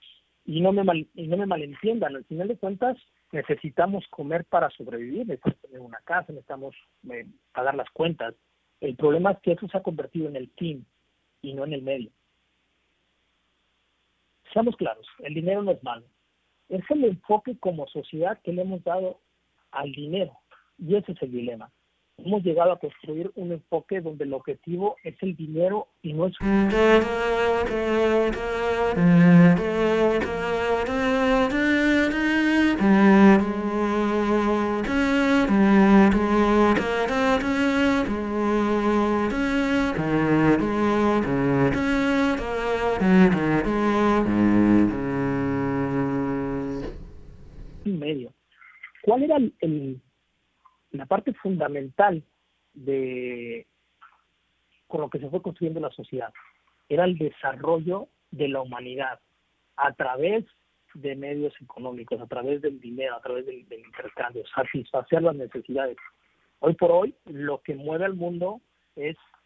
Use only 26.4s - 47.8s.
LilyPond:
\new Staff \with { instrumentName = "cello" } { \time 4/4 \tempo 4 = 94 g8 a8 ais4 a4 ais4 | f4 a4 ais4 c'4 | d'4 dis'4 g4 gis4~ | gis4~ gis16 cis'4 g4 gis8.~ |
gis16 ais8 c'8 cis'4 gis4.~ gis16~ | gis16 cis'4 dis4 gis4 cis8. | cis'4 ais4 fis8 dis8 gis4 | gis,4 cis2. | }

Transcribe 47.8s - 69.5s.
un medio. ¿Cuál era el, la parte fundamental de con lo que se fue construyendo la sociedad. Era el desarrollo de la humanidad a través de medios económicos, a través del dinero, a través del, intercambio, satisfacer las necesidades. Hoy por hoy, lo que mueve al mundo es